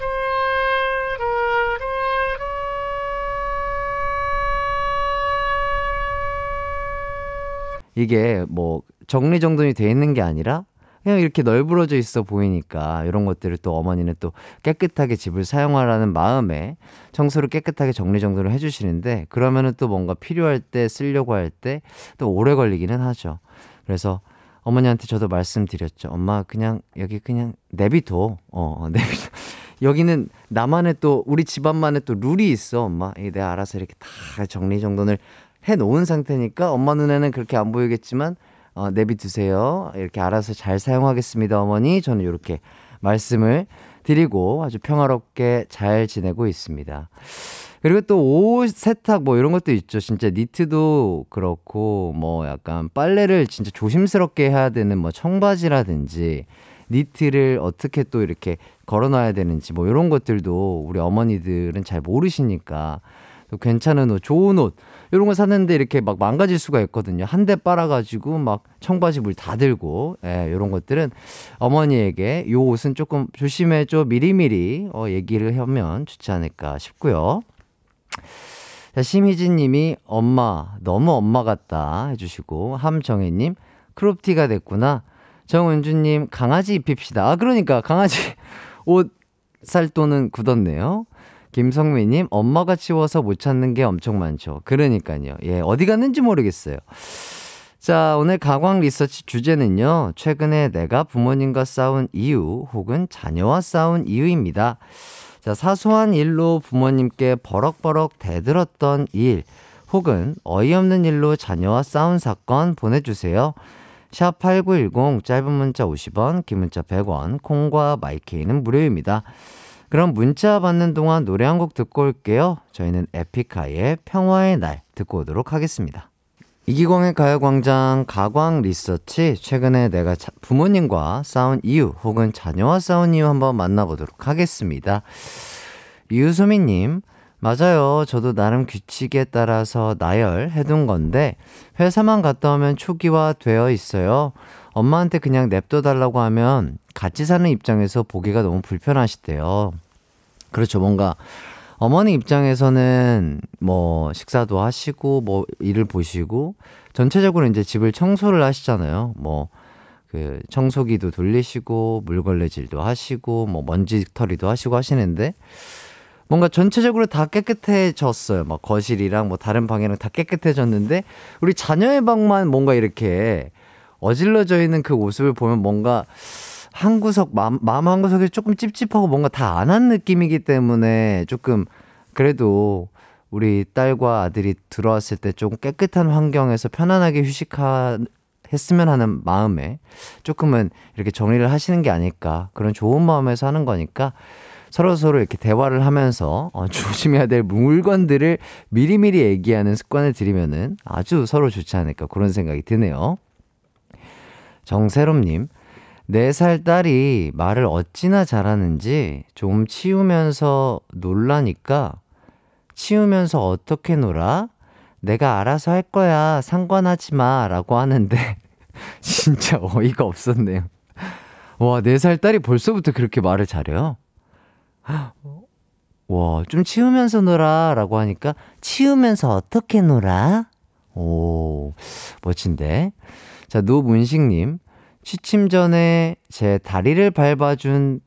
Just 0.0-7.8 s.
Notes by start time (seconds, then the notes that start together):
0.00 C5
1.19 A#4
1.79 C5
2.38 C#5